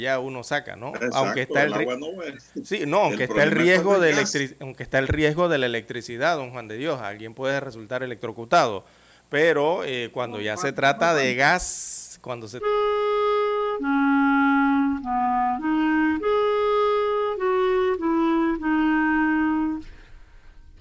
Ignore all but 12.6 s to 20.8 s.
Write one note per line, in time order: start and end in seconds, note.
12.60 13.79 G#4
13.79 14.99 C#4
15.01 15.59 B3
15.59 16.19 D#4
16.19 17.36 G#4
17.36 17.96 F#4
17.97 18.57 E4
18.58 19.78 D#4